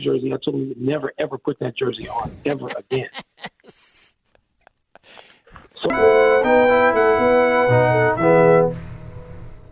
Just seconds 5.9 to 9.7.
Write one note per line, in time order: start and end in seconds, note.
5.90 6.40 E4
5.90 6.45 C5
5.90 6.43 F#5
5.97 6.43 A3
6.43 6.93 B3
6.43 6.68 D#4
6.43 6.95 B4
6.43 6.93 G5
6.69 7.69 E4
6.93 7.18 A3
6.93 7.17 A4
6.93 8.16 F#5
7.17 7.68 B3
7.17 7.91 B4
7.68 8.17 B2
7.68 8.19 D#4
7.91 8.16 A4
8.16 8.67 E3
8.16 8.71 B3
8.16 8.71 G#4
8.16 8.66 E5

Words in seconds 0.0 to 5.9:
jersey, I told him to never ever put that jersey on ever again. So